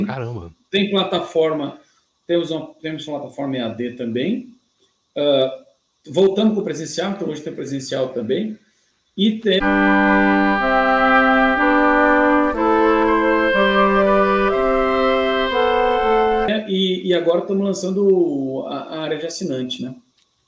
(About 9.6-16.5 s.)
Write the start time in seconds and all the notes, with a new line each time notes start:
9.60 G3 D4 G4 B4
10.59 C4 E5
11.55 B3 D4 D5
12.52 A3 E4 A4 C5
13.07 C5
13.53 G3 G4 D5
14.05 B4
14.49 C4 C5 E5
15.49 B3 A4 F#5
16.02 A3